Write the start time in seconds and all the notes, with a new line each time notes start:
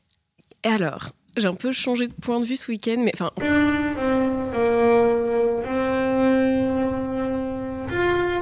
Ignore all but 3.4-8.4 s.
3.40 D4
3.96 C4
4.52 A#3
5.64 C4
7.89 F4